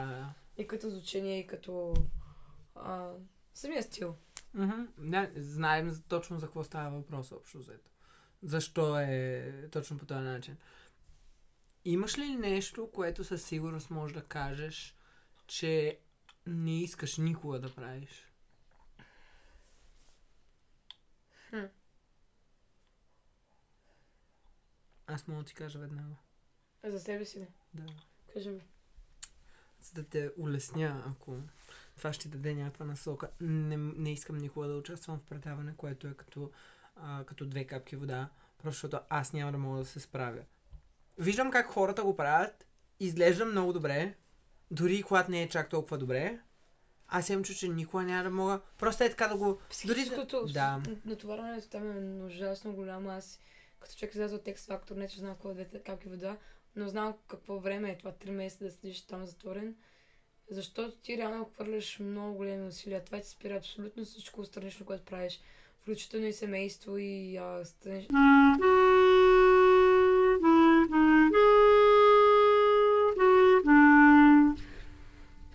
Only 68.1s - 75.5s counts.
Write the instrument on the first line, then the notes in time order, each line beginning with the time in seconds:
clarinet
68.10 C#4
68.58 F#4
70.39 E4
70.88 D#4
71.30 G#4
73.15 F#4
73.63 D4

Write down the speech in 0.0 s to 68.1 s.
да, да. И като звучение, и като а, самия стил. Мгм. Да, знаем точно за какво става въпрос общо взето. Защо е точно по този начин. Имаш ли нещо, което със сигурност можеш да кажеш, че не искаш никога да правиш? Аз мога да ти кажа веднага. За себе си, не. Да. Кажи ми. За да те улесня, ако това ще даде някаква насока. Не, не искам никога да участвам в предаване, което е като, а, като две капки вода, просто защото аз няма да мога да се справя. Виждам как хората го правят, изглежда много добре, дори и когато не е чак толкова добре. Аз имам чу, че никога няма да мога. Просто е така да го... Дори. Психическото Да. да. натоварването там е ужасно голямо. Аз като човек излезе от текст фактор, не че знам какво е двете капки вода, но знам какво време е това 3 месеца да седиш там затворен. Защото ти реално хвърляш много големи усилия. Това ти спира абсолютно всичко странично, което правиш. Включително и семейство и а, странич-